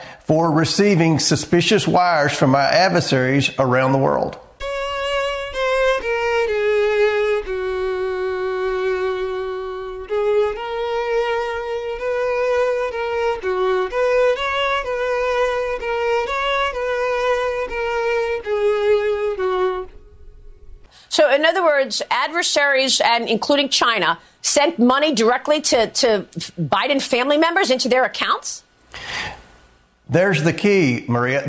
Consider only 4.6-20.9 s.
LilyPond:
\new Staff \with { instrumentName = "violin" } { \time 4/4 \tempo 4 = 126 cis''2 c''4 ais'4 | gis'2 fis'2~ | fis'2.~ fis'8 gis'8~ | gis'8 ais'2. b'8~ |
b'4. ais'4 fis'4 b'8~ | b'8 cis''4 b'2 ais'8~ | ais'8 cis''4 b'2 ais'8~ | ais'4 gis'2 fis'4 | }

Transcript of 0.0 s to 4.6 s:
for receiving suspicious wires from our adversaries around the world.